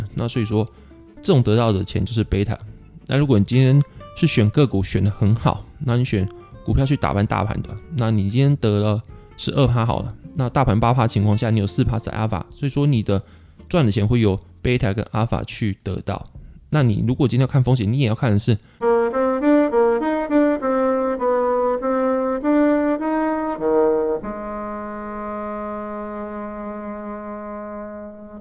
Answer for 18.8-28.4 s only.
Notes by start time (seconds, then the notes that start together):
18.80 A#3
19.12 C4
19.40 D4
19.70 A#3
19.99 D#4
20.29 D4
20.61 C4
21.18 B3
21.80 C4
22.42 D4
22.99 D#4
23.58 D#3
24.22 G#3